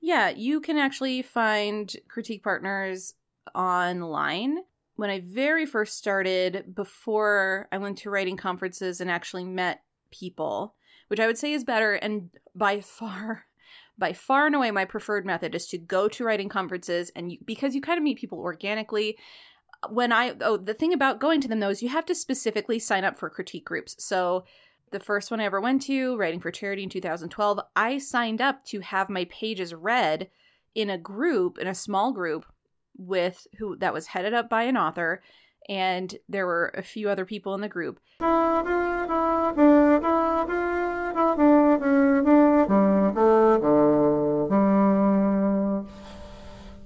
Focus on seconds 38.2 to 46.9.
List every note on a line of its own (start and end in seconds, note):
38.20 38.64 E4
38.64 39.08 F4
39.08 39.53 E4
39.56 40.01 D4
40.01 40.46 E4
40.47 41.14 F4
41.14 41.36 E4
41.36 41.79 D4
41.79 42.23 C#4
42.23 42.67 D4
42.67 43.13 G3
43.14 43.59 A3
43.60 44.48 D3
44.48 45.84 G3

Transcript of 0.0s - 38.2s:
Yeah, you can actually find critique partners online. When I very first started, before I went to writing conferences and actually met people, which I would say is better and by far, by far and away my preferred method is to go to writing conferences and you, because you kind of meet people organically. When I, oh, the thing about going to them though is you have to specifically sign up for critique groups. So the first one I ever went to, Writing for Charity in 2012, I signed up to have my pages read in a group, in a small group with who that was headed up by an author and there were a few other people in the group.